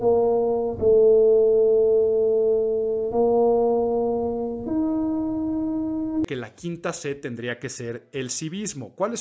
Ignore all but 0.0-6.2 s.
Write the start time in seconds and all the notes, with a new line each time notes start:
0.00 A#3
0.79 A3
3.12 A#3
4.66 D#4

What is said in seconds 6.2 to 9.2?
que la quinta C tendría que ser el civismo. ¿Cuáles